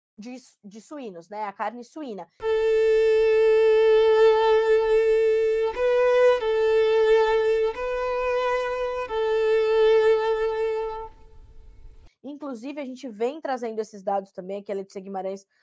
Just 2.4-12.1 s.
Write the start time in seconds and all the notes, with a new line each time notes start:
2.40 A4
5.75 B4
6.40 A4
7.75 B4
9.08 A4